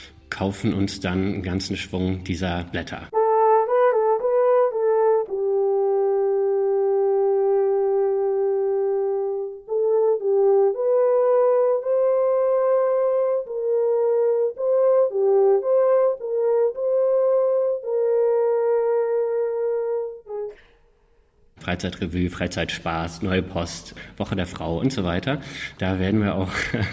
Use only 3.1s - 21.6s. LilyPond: \new Staff \with { instrumentName = "horn" } { \time 4/4 \tempo 4 = 110 a'4 b'8 a'8 b'4 a'4 | g'1~ | g'1 | a'4 g'4 b'2 |
c''2. ais'4~ | ais'4 c''4 g'4 c''4 | ais'4 c''2 ais'4~ | ais'2.~ ais'8 gis'8 | }